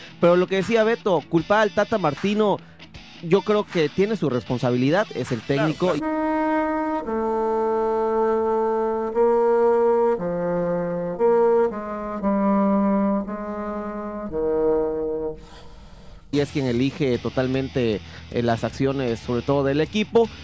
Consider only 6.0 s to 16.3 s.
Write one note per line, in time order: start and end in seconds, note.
6.00 7.03 D#4
7.05 9.12 A3
9.13 10.17 A#3
10.18 11.17 F3
11.17 11.69 A#3
11.69 12.20 G#3
12.20 13.24 G3
13.26 14.29 G#3
14.29 15.33 D#3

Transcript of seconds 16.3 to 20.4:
y es quien elige totalmente eh, las acciones, sobre todo del equipo.